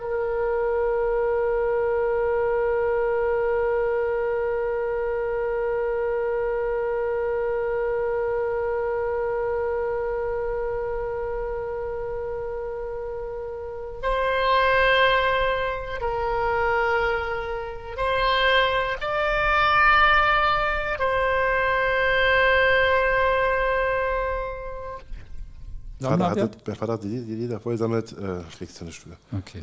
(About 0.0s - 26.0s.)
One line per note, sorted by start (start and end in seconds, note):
0.00 14.00 A#4
14.02 16.00 C5
16.00 17.96 A#4
17.96 18.96 C5
19.00 20.99 D5
20.99 24.99 C5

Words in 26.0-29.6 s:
Mein Vater, mein Vater hat die, Lieder voll gesammelt, äh, kriegst du nicht für. Okay.